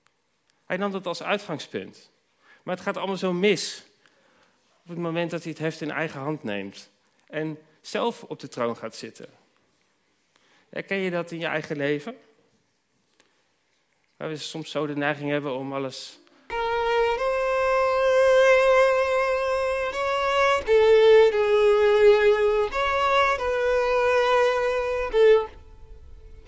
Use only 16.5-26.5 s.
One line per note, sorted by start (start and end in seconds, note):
16.50 17.17 A#4
17.17 19.92 C5
19.92 20.61 C#5
20.67 21.31 A4
21.31 22.69 G#4
22.71 23.37 C#5
23.37 25.10 B4
25.12 25.46 A4